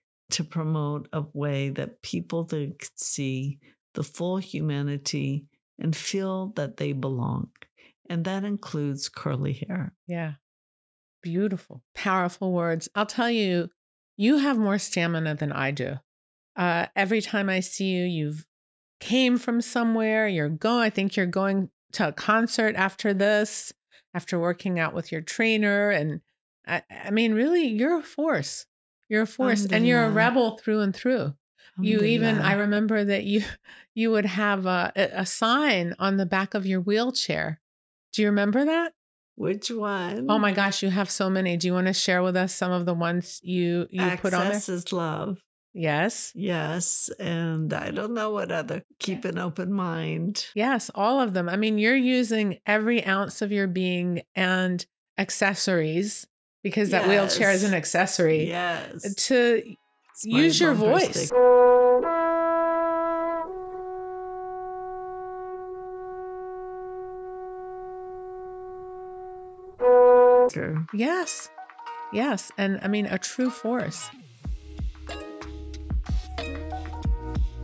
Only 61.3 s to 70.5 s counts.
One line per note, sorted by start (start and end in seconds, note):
61.30 62.02 B3
62.02 63.46 E4
63.46 69.79 F#4
69.80 70.49 B3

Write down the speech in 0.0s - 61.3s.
to promote a way that people can see the full humanity and feel that they belong. And that includes curly hair. Yeah. Beautiful, powerful words. I'll tell you, you have more stamina than I do. Uh, every time I see you, you've came from somewhere. You're going. I think you're going to a concert after this, after working out with your trainer, and I, I mean, really, you're a force. You're a force, and you're a rebel through and through. You even, I remember that you you would have a, a sign on the back of your wheelchair do you remember that? Which one? Oh my gosh, you have so many. Do you want to share with us some of the ones you you Access put on Access is love. Yes. Yes. And I don't know what other. Keep an open mind. Yes, all of them. I mean, you're using every ounce of your being and accessories because that wheelchair is an accessory. Yes. To use your voice.